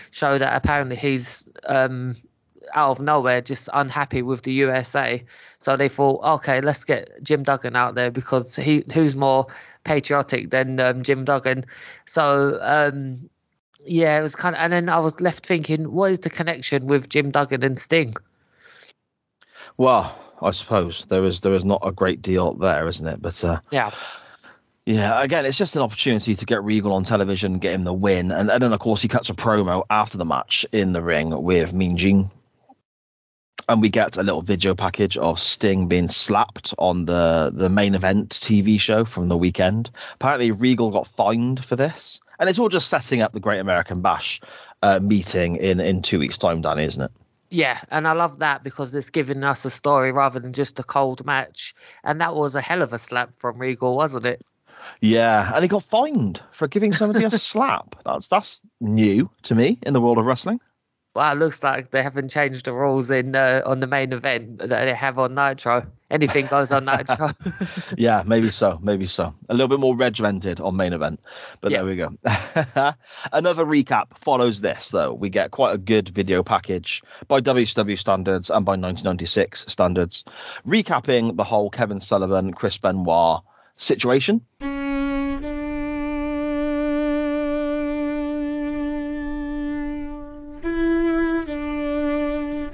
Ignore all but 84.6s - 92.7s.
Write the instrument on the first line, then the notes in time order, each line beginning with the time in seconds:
viola
84.61 C#4
85.41 D4
90.63 E4
91.46 D4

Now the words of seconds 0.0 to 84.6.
show that apparently he's um, out of nowhere just unhappy with the USA. So they thought, okay, let's get Jim Duggan out there because he who's more patriotic than um, Jim Duggan. So um, yeah, it was kind of, and then I was left thinking, what is the connection with Jim Duggan and Sting? Well, I suppose there is there is not a great deal there, isn't it? But uh, Yeah. yeah, again, it's just an opportunity to get Regal on television, get him the win, and, and then of course he cuts a promo after the match in the ring with Mean Gene, and we get a little video package of Sting being slapped on the the main event TV show from the weekend. Apparently, Regal got fined for this, and it's all just setting up the Great American Bash uh, meeting in in two weeks' time, Danny, isn't it? Yeah, and I love that because it's giving us a story rather than just a cold match. And that was a hell of a slap from Regal, wasn't it? Yeah, and he got fined for giving somebody a slap. That's that's new to me in the world of wrestling. Well, it looks like they haven't changed the rules in uh, on the main event that they have on Nitro. Anything goes on Nitro. Yeah, maybe so, maybe so. A little bit more regimented on main event, but Yeah. there we go. Another recap follows this, though. We get quite a good video package by WCW standards and by 1996 standards, recapping the whole Kevin Sullivan, Chris Benoit situation.